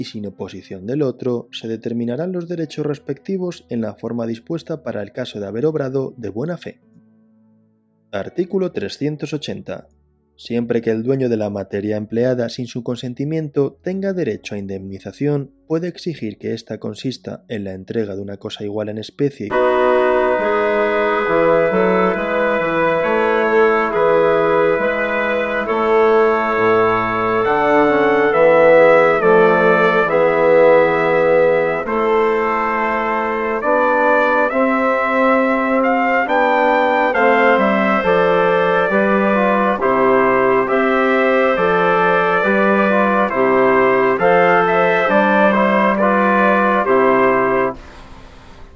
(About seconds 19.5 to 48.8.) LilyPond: <<
  \new Staff \with { instrumentName = "trumpet" } { \time 4/4 \tempo 4 = 68 b'1 | cis''4 b'2 cis''4~ | cis''4 fis''4 e''4 d''4 | e''2 c''2 |
d''4 e''4. f''8 g''4 | f''8 e''8 d''2 c''4 | e''4 d''2 c''4 | f''8 e''8 d''8 c''8 d''4 c''4 | }
  \new Staff \with { instrumentName = "clarinet" } { \time 4/4 fis'4 gis'4. a'8 b'4~ | b'8 a'8 gis'4 b'4 a'4~ | a'2~ a'8 gis'8 a'4 | gis'2 a'2 |
g'1 | c''2 b'4 g'4 | c''2 b'4 g'4 | c''2 b'4 g'4 | }
  \new Staff \with { instrumentName = "trombone" } { \time 4/4 dis'2 e'2~ | e'1~ | e'4 d'8 cis'8 b4 a4 | b2 e'2 |
d'4 c'2 d'4 | c'4 a'4 g'8 f'8 e'4 | g'4 a'4 g'8 f'8 e'4 | a'4 d'8 e'8 f'4 e'4 | }
  \new Staff \with { instrumentName = "bassoon" } { \time 4/4 b4 gis4 e8 fis8 gis8 e8 | a4 e4 gis4 a4 | a,4 d4 e4 f4 | e2 a2 |
b4 c'2 b4 | a8 g8 f4 g4 c4 | c'4 f4 g4 c4 | f4 g2 c4 | }
>>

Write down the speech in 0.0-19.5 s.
sin oposición del otro, se determinarán los derechos respectivos en la forma dispuesta para el caso de haber obrado de buena fe. Artículo 380. Siempre que el dueño de la materia empleada sin su consentimiento tenga derecho a indemnización, puede exigir que ésta consista en la entrega de una cosa igual en especie y